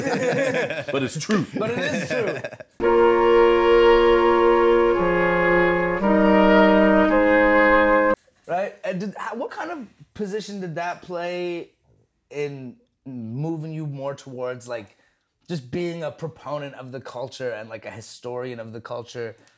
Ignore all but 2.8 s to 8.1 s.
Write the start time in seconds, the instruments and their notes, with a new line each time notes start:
2.80 bassoon A#3, clarinet F4, oboe A#4, flute C#5
4.94 bassoon F3, oboe G#4
5.99 bassoon G3, clarinet D#4, oboe A#4, flute D#5
7.08 bassoon G#3, oboe G#4, flute C5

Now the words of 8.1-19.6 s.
right? And did, how, what kind of position did that play in moving you more towards like just being a proponent of the culture and like a historian of the culture?